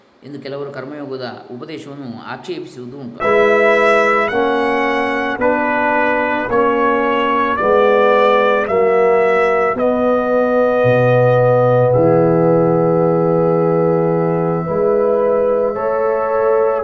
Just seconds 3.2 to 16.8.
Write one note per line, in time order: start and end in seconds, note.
3.20 4.30 G#3
3.20 4.31 E4
3.20 4.30 B4
3.20 4.27 E5
4.27 5.37 A#3
4.27 5.39 C#4
4.27 11.91 F#4
4.27 5.37 F#5
5.37 6.47 B3
5.37 6.48 D4
5.37 6.49 B4
6.48 7.57 A#3
6.48 7.57 C#4
6.48 7.56 C#5
7.56 8.67 G#3
7.56 8.66 B3
7.56 8.65 D5
8.66 9.74 F#3
8.66 9.75 A#3
8.66 9.76 E5
9.74 10.83 B3
9.74 14.67 B3
9.74 11.92 D#5
10.84 11.93 B2
11.91 14.68 E3
11.91 14.64 G#4
11.91 16.83 E5
14.66 15.76 G#3
14.66 15.75 E4
14.66 15.74 B4
15.74 16.84 A3
15.74 16.84 A4
15.74 16.83 C#5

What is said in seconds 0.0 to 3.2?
ಎಂದು ಕೆಲವರು ಕರ್ಮಯೋಗದ ಉಪದೇಶವನ್ನು ಆಕ್ಷೇಪಿಸುವುದು ಉಂಟು.